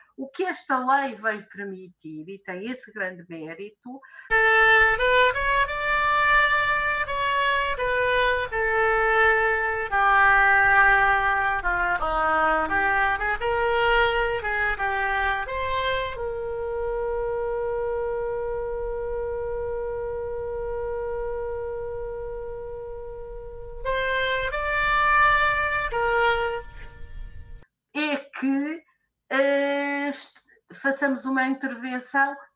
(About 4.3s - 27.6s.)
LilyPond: \new Staff \with { instrumentName = "oboe" } { \time 4/4 \tempo 4 = 86 a'4 b'8 cis''8 d''2 | cis''4 b'4 a'2 | g'2~ g'8 f'8 dis'4 | g'8. gis'16 ais'4. gis'8 g'4 |
c''4 ais'2.~ | ais'1~ | ais'1 | c''4 d''2 ais'4 | }